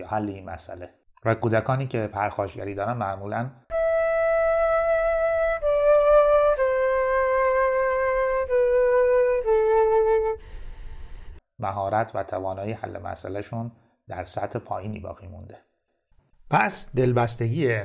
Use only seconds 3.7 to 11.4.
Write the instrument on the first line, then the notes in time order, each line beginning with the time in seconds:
flute
3.70 E5
5.60 D5
6.57 C5
8.47 B4
9.44 A4